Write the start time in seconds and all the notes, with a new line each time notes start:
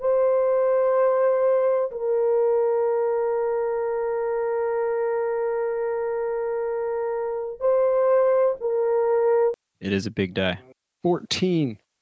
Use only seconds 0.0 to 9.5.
0.00 C5
1.91 A#4
7.60 C5
8.60 A#4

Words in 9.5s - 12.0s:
It is a big die. 14.